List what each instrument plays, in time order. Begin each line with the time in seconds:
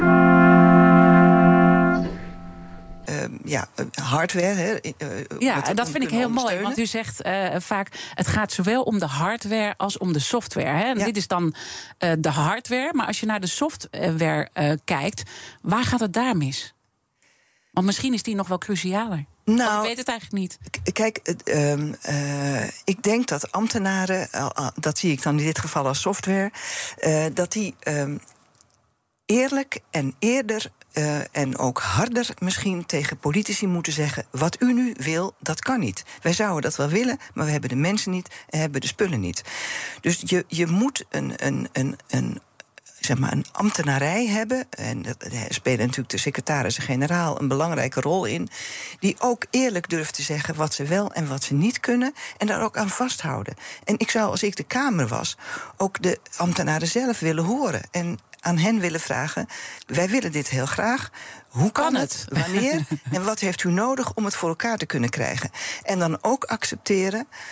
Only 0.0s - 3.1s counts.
0.00 cello F3, clarinet A3 C4, trumpet F4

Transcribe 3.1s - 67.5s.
ja, hardware. Hè, ja, dat vind ik heel mooi, want u zegt vaak het gaat zowel om de hardware als om de software. Hè? En ja. dit is dan de hardware, maar als je naar de software kijkt, waar gaat het daar mis? Want misschien is die nog wel crucialer. Nou, of ik weet het eigenlijk niet. Kijk, uh, uh, ik denk dat ambtenaren, uh, dat zie ik dan in dit geval als software, uh, dat die ehm, eerlijk en eerder uh, en ook harder misschien tegen politici moeten zeggen: wat u nu wil, dat kan niet. Wij zouden dat wel willen, maar we hebben de mensen niet en hebben de spullen niet. Dus je, je moet een, een, een, een zeg maar, een ambtenarij hebben. En daar spelen natuurlijk de secretarissen-generaal een belangrijke rol in. Die ook eerlijk durft te zeggen wat ze wel en wat ze niet kunnen. En daar ook aan vasthouden. En ik zou, als ik de Kamer was, ook de ambtenaren zelf willen horen. En aan hen willen vragen: wij willen dit heel graag. Hoe kan, kan het? het? Wanneer? en wat heeft u nodig om het voor elkaar te kunnen krijgen? En dan ook accepteren.